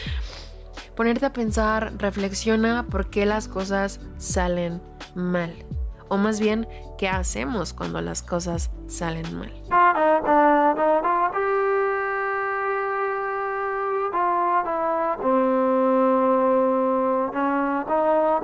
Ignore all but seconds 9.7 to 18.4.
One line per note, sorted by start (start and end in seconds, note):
9.70 9.95 F4
9.95 10.22 D#4
10.26 10.76 D4
10.76 11.03 D#4
11.03 11.29 F4
11.33 14.12 G4
14.12 14.65 F4
14.65 15.18 E4
15.21 17.32 C4
17.32 17.86 C#4
17.88 18.42 D#4